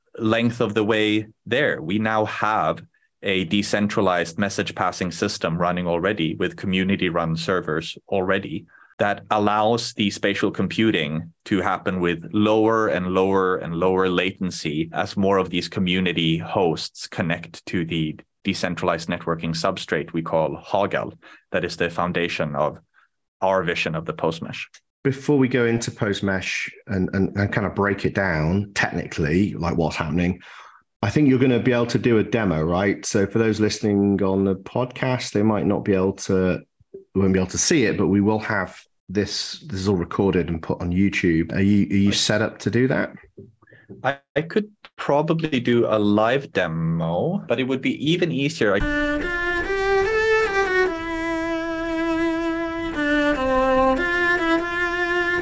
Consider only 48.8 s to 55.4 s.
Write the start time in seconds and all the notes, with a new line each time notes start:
48.80 D4
49.22 F4
49.64 G4
50.05 A4
50.46 G4
50.66 F#4
50.87 E4
52.95 D4
53.35 C4
53.97 F4
54.38 E4
54.59 F4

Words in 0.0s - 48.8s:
length of the way there. We now have a decentralized message passing system running already with community run servers already that allows the spatial computing to happen with lower and lower and lower latency as more of these community hosts connect to the decentralized networking substrate we call Hagall, that is the foundation of our vision of the pose mesh. Before we go into pose mesh and, and, and kind of break it down technically, like what's happening, I think you're going to be able to do a demo, right? So for those listening on the podcast, they might not be able to, won't be able to see it, but we will have this. This is all recorded and put on YouTube. Are you are you set up to do that? I, I could probably do a live demo, but it would be even easier, I